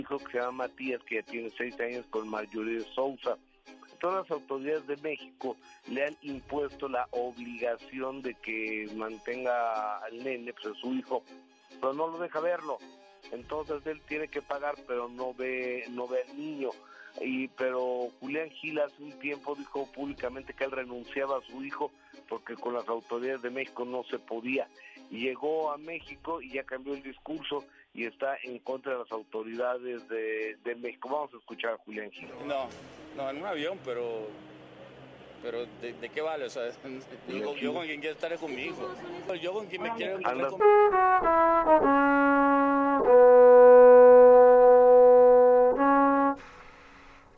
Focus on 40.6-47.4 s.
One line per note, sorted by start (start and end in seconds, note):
40.60 40.90 G#4
40.91 41.21 F#4
41.23 41.66 E4
41.66 41.81 D#4
41.82 43.04 C#4
43.05 45.75 B3
45.75 46.36 C#4